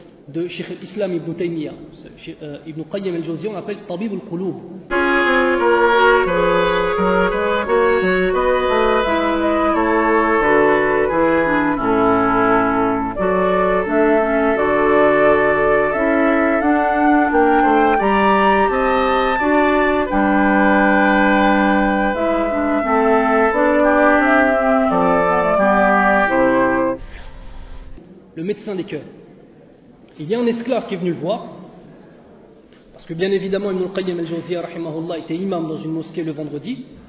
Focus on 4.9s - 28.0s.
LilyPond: <<
  \new Staff \with { instrumentName = "flute" } { \time 4/4 \tempo 4 = 87 cis''1~ | cis''4 dis''4 e''8 dis''8 cis''4 | b'2 a'2 | d''4 e''4 d''2 |
e''4 fis''4 g''4 ais''4 | a''2 g''2~ | g''4 e''2 d''4 | e''4 d''2 c''4 | }
  \new Staff \with { instrumentName = "oboe" } { \time 4/4 gis'4 ais'4 b'4 ais'8 b'8 | cis''4 b'2 a'4~ | a'4 gis'4 e'2 | a'1~ |
a'2 ais'8 c''8 d''4 | dis''4 d''4 b'2~ | b'2 a'4. g'8~ | g'4 a'4 g'2 | }
  \new Staff \with { instrumentName = "clarinet" } { \time 4/4 f'4. fis'8 gis'2 | fis'2 e'2 | fis'4 e'8 d'8 cis'2 | fis'4 d'8 cis'8 fis'2 |
e'4 d'2 g'4~ | g'4 fis'4 d'2~ | d'4 e'8 d'8 c'4 d'4~ | d'8 c'4 b16 a16 b4 e'4 | }
  \new Staff \with { instrumentName = "bassoon" } { \time 4/4 cis'8 c'8 ais4 f4 fis8 gis8 | ais8 fis8 b8 a8 gis4 a4 | d4 e4 a,2 | fis4 a4 d2 |
cis'4 d'4 ais8 a8 g4 | c'4 d'4 g2~ | g4 gis4 a4 b4 | c'4 f4 g4 c4 | }
>>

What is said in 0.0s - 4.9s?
de Sheikh al-Islam Ibn Taymiyyah. Euh, Ibn Qayyim al-Jawziyah, on l'appelle Tabib al-Qulub,